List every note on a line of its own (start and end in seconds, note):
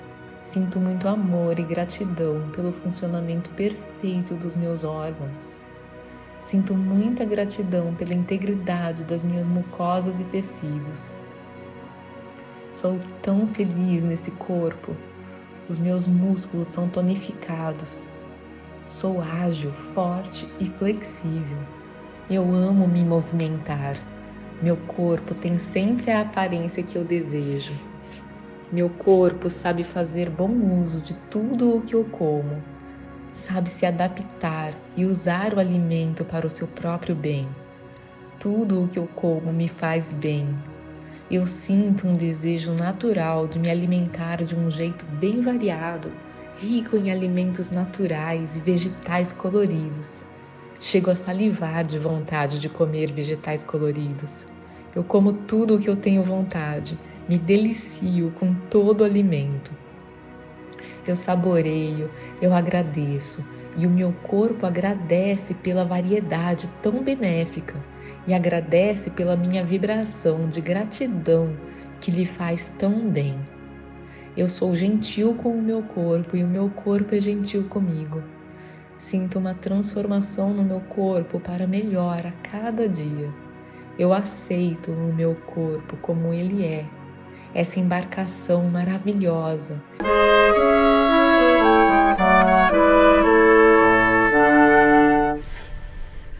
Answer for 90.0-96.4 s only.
90.00 90.54 G#3
90.00 91.07 G#4
90.00 90.53 C5
90.00 90.58 D#5
90.53 91.36 C#4
90.53 92.14 C#5
90.53 91.62 E5
91.07 92.15 E4
91.36 91.58 B3
91.58 91.85 A3
91.58 92.16 G5
91.88 92.15 G#3
92.17 92.71 F#3
92.17 92.70 A3
92.17 92.44 D5
92.17 92.69 F#5
92.46 92.72 C#5
92.69 93.24 G#3
92.69 94.30 E4
92.69 93.23 B4
92.69 93.22 D5
93.22 93.78 A3
93.22 95.37 A4
93.22 94.30 C#5
93.80 94.30 A2
94.30 95.37 D3
94.30 95.40 D4
94.30 95.38 F#5